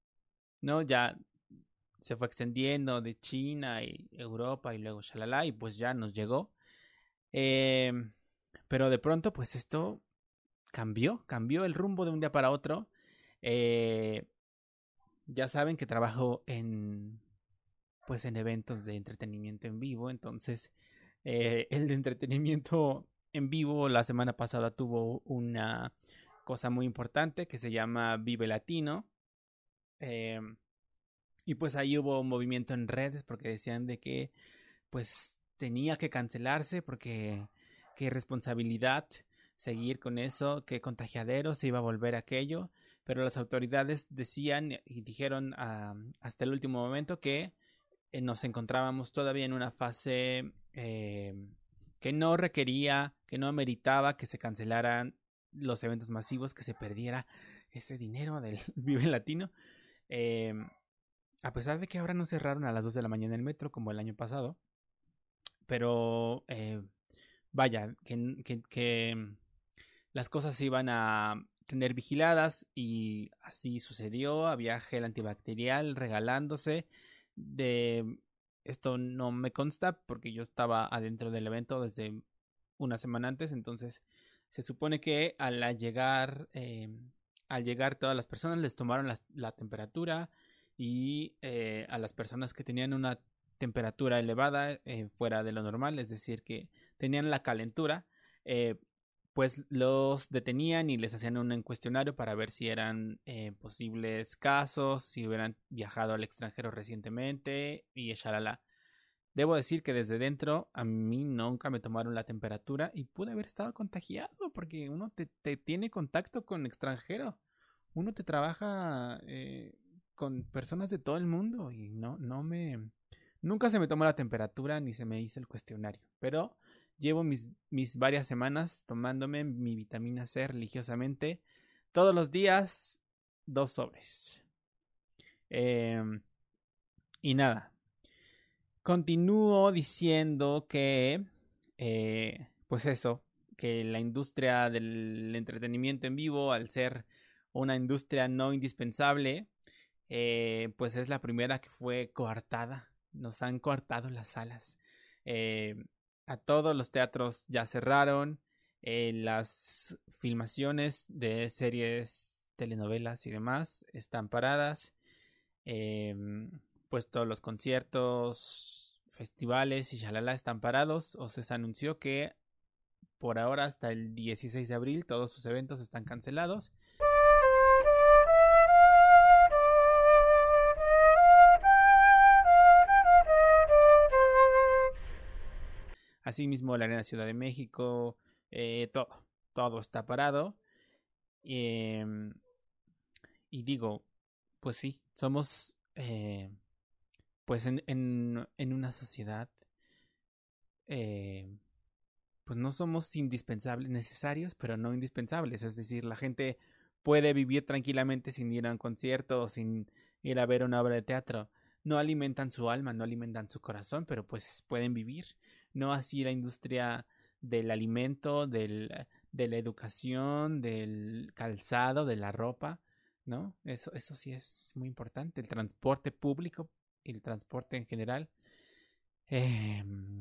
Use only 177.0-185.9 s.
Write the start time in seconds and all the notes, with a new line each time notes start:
177.00 D5
177.41 C5
177.83 D5
178.26 E5
178.66 F5
179.50 D5
180.76 D#5
181.15 F5
181.62 G5
182.44 F5
182.87 G5
183.03 F5
183.26 D#5
183.68 D5
184.11 C5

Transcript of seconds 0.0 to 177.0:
¿no? Ya se fue extendiendo de China y Europa y luego shalala y pues ya nos llegó. Em, pero de pronto pues esto cambió, cambió el rumbo de un día para otro. Eh, ya saben que trabajo en pues en eventos de entretenimiento en vivo, entonces eh, el de entretenimiento en vivo la semana pasada tuvo una cosa muy importante que se llama Vive Latino, Em, y pues ahí hubo un movimiento en redes porque decían de que pues tenía que cancelarse porque qué responsabilidad seguir con eso, qué contagiadero se iba a volver aquello, pero las autoridades decían y dijeron hasta el último momento que eh, nos encontrábamos todavía en una fase em, que no requería, que no ameritaba que se cancelaran los eventos masivos, que se perdiera ese dinero del Vive Latino. Eh, a pesar de que ahora no cerraron a las 2 de la mañana el metro como el año pasado, pero eh, vaya, que, que, que, las cosas iban a tener vigiladas y así sucedió. Había gel antibacterial regalándose. De esto no me consta porque yo estaba adentro del evento desde una semana antes, entonces se supone que al llegar eh, al llegar todas las personas les tomaron la, temperatura y eh, a las personas que tenían una temperatura elevada eh, fuera de lo normal, es decir, que tenían la calentura, pues los detenían y les hacían un cuestionario para ver si eran posibles casos, si hubieran viajado al extranjero recientemente y la Debo decir que desde dentro a mí nunca me tomaron la temperatura y pude haber estado contagiado porque uno te, tiene contacto con extranjero. Uno te trabaja eh, con personas de todo el mundo y no, no me... Nunca se me tomó la temperatura ni se me hizo el cuestionario, pero llevo mis, mis varias semanas tomándome mi vitamina C religiosamente todos los días, dos sobres. Em, y nada, Continúo diciendo que, eh, pues eso, que la industria del entretenimiento en vivo, al ser una industria no indispensable, eh, pues es la primera que fue coartada. Nos han coartado las salas. Eh, a todos los teatros ya cerraron. las filmaciones de series, telenovelas y demás están paradas. Em, pues todos los conciertos, festivales y shalala están parados o se anunció que por ahora hasta el 16 de abril todos sus eventos están cancelados.